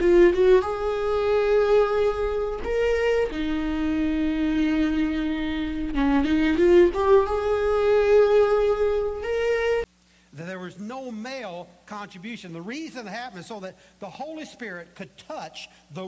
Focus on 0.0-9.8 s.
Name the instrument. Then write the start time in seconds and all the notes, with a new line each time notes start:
viola
0.00 F4
0.33 F#4
0.61 G#4
2.64 A#4
3.31 D#4
5.94 C#4
6.24 D#4
6.57 F4
6.93 G4
7.26 G#4
9.22 A#4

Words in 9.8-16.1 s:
There was no male contribution. The reason it happened is so that the Holy Spirit could touch the